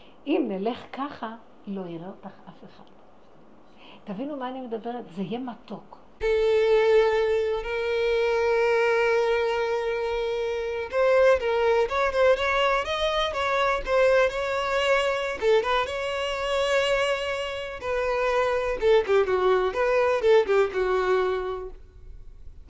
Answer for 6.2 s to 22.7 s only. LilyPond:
\new Staff \with { instrumentName = "violin" } { \time 4/4 \tempo 4 = 124 a'2. ais'4~ | ais'1~ | ais'4.~ ais'16 c''4 ais'4 cis''16~ | cis''16 c''8 cis''4 dis''4 cis''4 c''16~ |
c''8. cis''2~ cis''16 a'8 b'8 | cis''1 | b'2 a'8 g'8 fis'4 | b'4 a'8 g'8 fis'2 | }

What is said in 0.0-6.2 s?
אם נלך ככה, לא יראה אותך אף אחד. תבינו מה אני מדברת? זה יהיה מתוק.